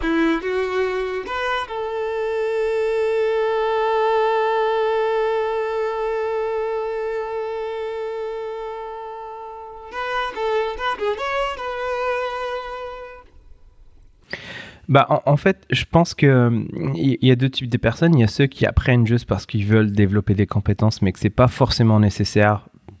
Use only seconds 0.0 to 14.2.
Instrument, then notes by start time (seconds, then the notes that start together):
violin
0.02 E4
0.41 F#4
1.26 B4
1.68 A4
9.91 B4
10.35 A4
10.77 B4
10.98 G#4
11.17 C#5
11.56 B4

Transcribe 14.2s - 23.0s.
Bah, en, fait, je pense qu'il il y a deux types de personnes. Il y a ceux qui apprennent juste parce qu'ils veulent développer des compétences, mais que c'est pas forcément nécessaire